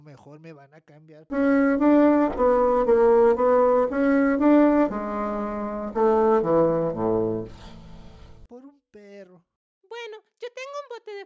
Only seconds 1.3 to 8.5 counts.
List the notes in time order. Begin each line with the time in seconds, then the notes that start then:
1.30 C#4
1.78 D4
2.36 B3
2.85 A#3
3.35 B3
3.90 C#4
4.38 D4
4.89 G#3
5.93 A3
6.42 E3
6.93 A2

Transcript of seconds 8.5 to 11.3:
por un perro. Bueno, yo tengo un bote de